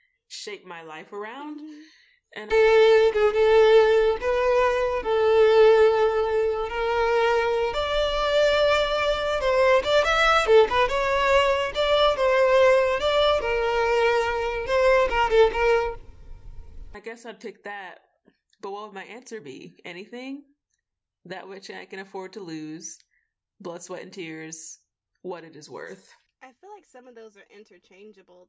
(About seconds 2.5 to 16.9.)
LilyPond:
\new Staff \with { instrumentName = "violin" } { \time 4/4 \tempo 4 = 143 a'4. gis'8 a'2 | b'2 a'2~ | a'2 ais'2~ | ais'8 d''2.~ d''8~ |
d''8 c''4 d''8 e''4 a'8 b'8 | cis''2 d''4 c''4~ | c''4 d''4 ais'2~ | ais'4 c''4 ais'8 a'8 ais'4 | }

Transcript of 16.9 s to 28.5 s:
I guess I'd pick that. But what would my answer be? Anything? That which I can afford to lose, blood, sweat, and tears, what it is worth. I feel like some of those are interchangeable